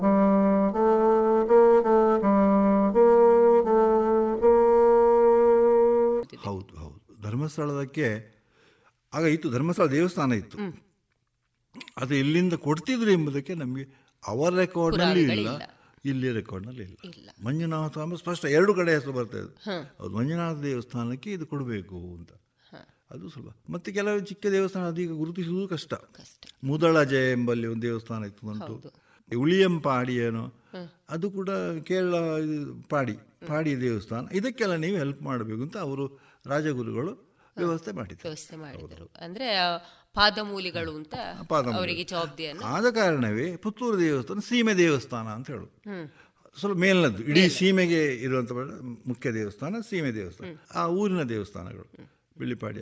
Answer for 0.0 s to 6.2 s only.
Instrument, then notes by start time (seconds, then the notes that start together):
bassoon
0.00 G3
0.72 A3
1.47 A#3
1.82 A3
2.21 G3
2.93 A#3
3.64 A3
4.40 A#3